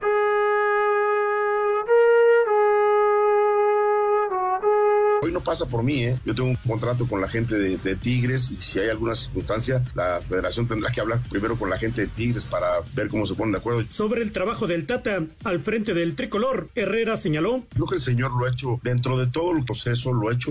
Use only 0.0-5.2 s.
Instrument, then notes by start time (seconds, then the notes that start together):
trombone
0.02 G#4
1.86 A#4
2.46 G#4
4.30 F#4
4.62 G#4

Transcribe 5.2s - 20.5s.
hoy no pasa por mí, ¿eh? Yo tengo un contrato con la gente de, de Tigres y si hay alguna circunstancia, la federación tendrá que hablar primero con la gente de Tigres para ver cómo se ponen de acuerdo. Sobre el trabajo del Tata al frente del tricolor, Herrera señaló. Creo que el señor lo ha hecho dentro de todo el proceso, lo ha hecho